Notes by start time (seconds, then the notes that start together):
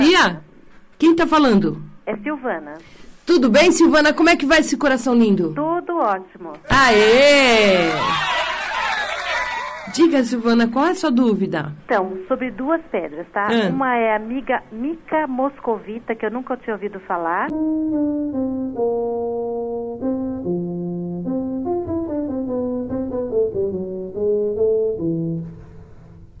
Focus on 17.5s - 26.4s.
17.50 D#4
17.91 D4
18.32 C4
18.75 A#3
20.01 C4
20.44 F3
21.25 C4
21.65 F4
21.86 E4
22.07 D4
22.27 C4
22.47 B3
22.89 C4
23.10 B3
23.30 A3
23.53 G3
23.71 F#3
24.14 G#3
24.56 A3
24.98 E3